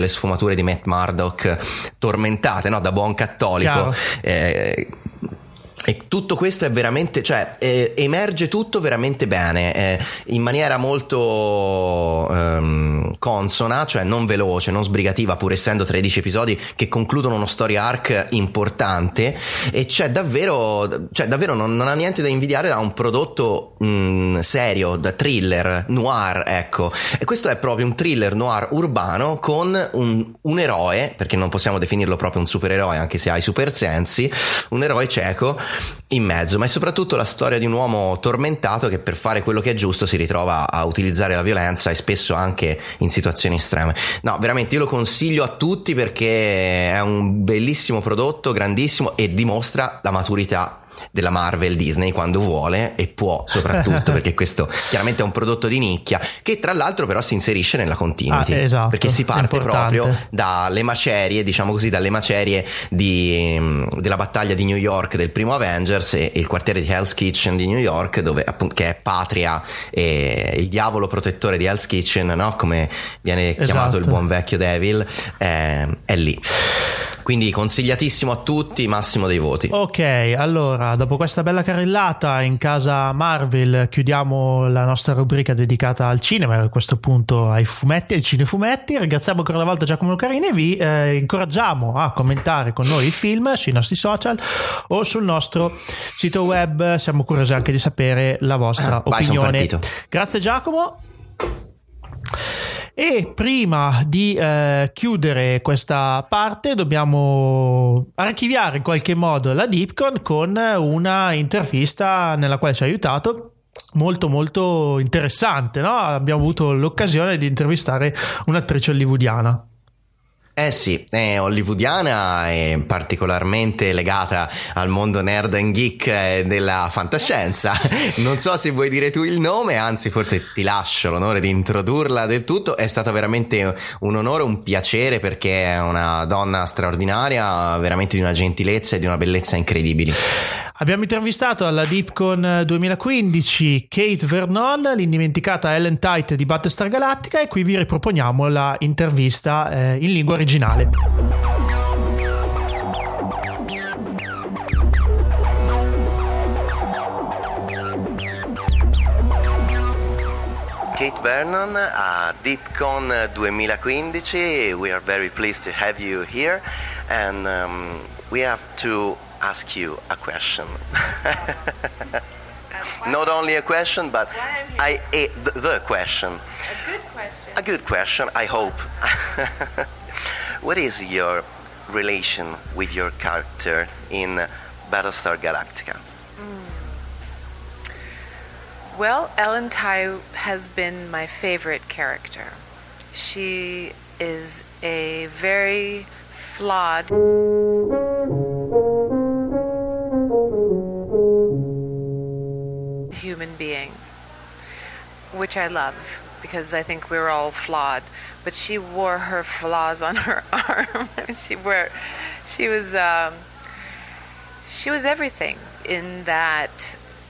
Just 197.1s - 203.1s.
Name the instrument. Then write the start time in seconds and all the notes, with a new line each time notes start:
tuba
197.10 G#3
197.89 C#4
198.30 C#3
198.71 A#3
199.09 C4
199.51 C#4
200.10 C4
200.30 A#3
200.51 G#3
200.68 F#3
201.10 G#3
201.50 C#3